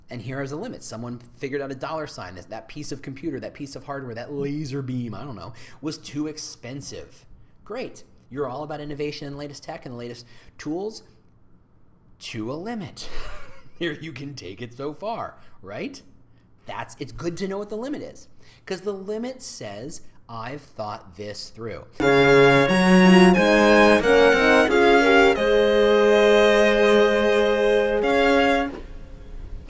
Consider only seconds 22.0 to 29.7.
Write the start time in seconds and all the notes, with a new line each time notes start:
22.00 C#3 G#4 C#5 F5
22.68 F#3 F#4 A#5
23.04 F4
23.33 G#3 D#4 C5 G#5
23.99 A#3 C#4 A#4 F#5
24.32 C4 D#4
24.67 C#4 F4 G#4 F5
25.01 G4 A#4
25.34 G#3 G#4 C5 D#5
28.02 C#4 C#5 F5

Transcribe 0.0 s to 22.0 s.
And here is a limit. Someone figured out a dollar sign. That, that piece of computer, that piece of hardware, that laser beam, I don't know, was too expensive. Great. You're all about innovation and latest tech and the latest tools to a limit. here you can take it so far, right? That's it's good to know what the limit is. Because the limit says I've thought this through.